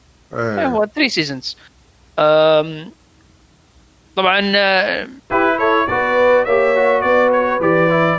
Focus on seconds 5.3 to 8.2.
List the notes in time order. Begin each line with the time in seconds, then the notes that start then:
5.30 E4 G4 B4
5.58 A4 C#5
5.87 B3 F#4 B4 D5
6.45 A#3 G4 C#5 E5
6.75 F#4
7.01 B3 B4 D5
7.32 C#5
7.60 E3 G4 D5
7.89 E4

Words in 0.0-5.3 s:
هو 3 seasons طبعا آه،